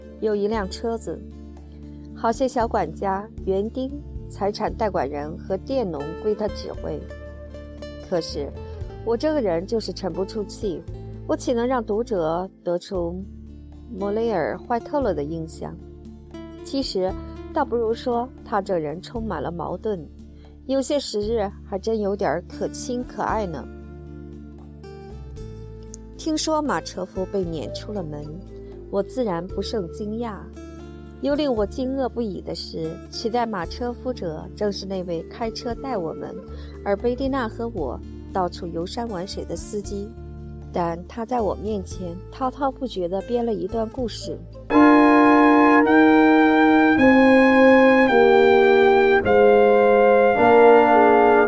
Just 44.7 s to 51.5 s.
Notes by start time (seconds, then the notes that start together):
44.70 D4 F4 A#4 G#5
45.83 D#4 G5
46.97 C4 C5 G#5
48.07 A#3 G4 G5
49.23 G#3 C5 F5
50.34 A#3 D4 A#4
50.92 G#4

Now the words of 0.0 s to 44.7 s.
有一辆车子，好些小管家、园丁、财产代管人和佃农归他指挥。可是我这个人就是沉不住气，我岂能让读者得出莫雷尔坏透了的印象？其实。倒不如说他这人充满了矛盾，有些时日还真有点可亲可爱呢。听说马车夫被撵出了门，我自然不胜惊讶。又令我惊愕不已的是，取代马车夫者正是那位开车带我们，而贝蒂娜和我到处游山玩水的司机。但他在我面前滔滔不绝地编了一段故事，